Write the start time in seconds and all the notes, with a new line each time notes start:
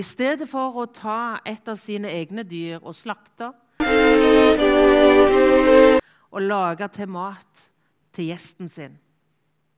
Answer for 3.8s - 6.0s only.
3.80 C4 D#4 F5
3.86 A4
4.21 D#5
4.55 B3 D4 G4 D5
5.28 C4 D#4 C5
5.64 A4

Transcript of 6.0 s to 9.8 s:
og lage til mat til gjesten sin,